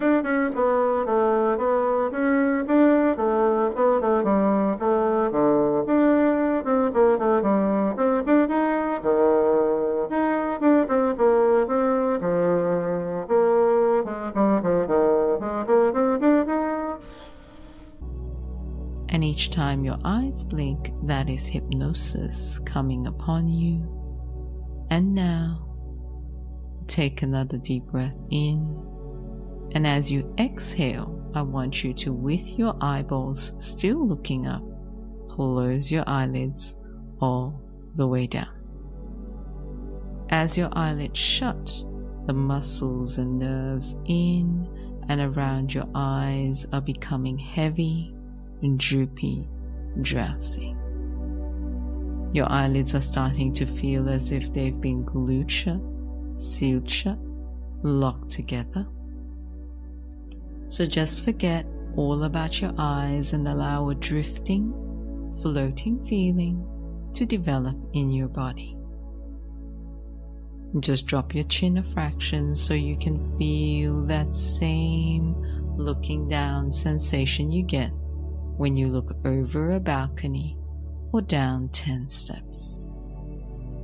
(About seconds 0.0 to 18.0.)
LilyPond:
\new Staff \with { instrumentName = "bassoon" } { \time 4/4 \tempo 4 = 113 d'8 cis'8 b4 a4 b4 | cis'4 d'4 a4 b8 a8 | g4 a4 d4 d'4~ | d'8 c'8 ais8 a8 g4 c'8 d'8 |
dis'4 dis2 dis'4 | d'8 c'8 ais4 c'4 f4~ | f4 ais4. gis8 g8 f8 | dis4 gis8 ais8 c'8 d'8 dis'4 | }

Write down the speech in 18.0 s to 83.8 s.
And each time your eyes blink, that is hypnosis coming upon you. And now, take another deep breath in. And as you exhale, I want you to, with your eyeballs still looking up, close your eyelids all the way down. As your eyelids shut, the muscles and nerves in and around your eyes are becoming heavy droopy, drowsy. Your eyelids are starting to feel as if they've been glued shut, sealed shut, locked together. So just forget all about your eyes and allow a drifting, floating feeling to develop in your body. Just drop your chin a fraction so you can feel that same looking down sensation you get when you look over a balcony or down 10 steps.